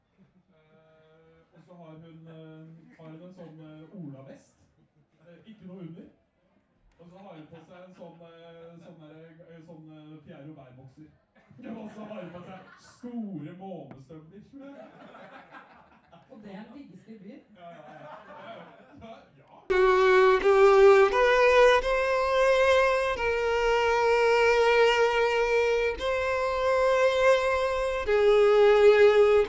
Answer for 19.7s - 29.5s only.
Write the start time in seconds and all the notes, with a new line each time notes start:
19.70 F#4
20.42 G4
21.11 B4
21.82 C5
23.16 A#4
25.99 C5
28.05 G#4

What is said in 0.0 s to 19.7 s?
Eh, og så har hun, har hun en sånn olavest. Ikke noe under. Og så har hun på seg en sånn, sånn, sånn, eh, sånn eh, Pierre Robert-bokser. Og så har hun på seg store månestøvler. Og det er den diggeste i byen. Ja, ja, ja.